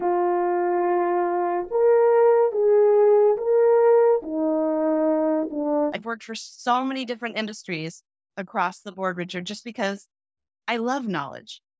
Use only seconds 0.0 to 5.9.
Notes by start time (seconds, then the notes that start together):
0.00 F4
1.70 A#4
2.52 G#4
3.36 A#4
4.22 D#4
5.50 D4